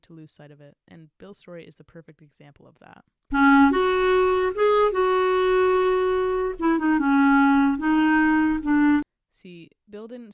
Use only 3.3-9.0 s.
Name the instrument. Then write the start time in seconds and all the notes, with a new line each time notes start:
clarinet
3.32 C#4
3.71 F#4
4.54 G#4
4.91 F#4
6.59 E4
6.78 D#4
6.98 C#4
7.77 D#4
8.62 D4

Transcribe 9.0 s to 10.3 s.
See, Bill didn't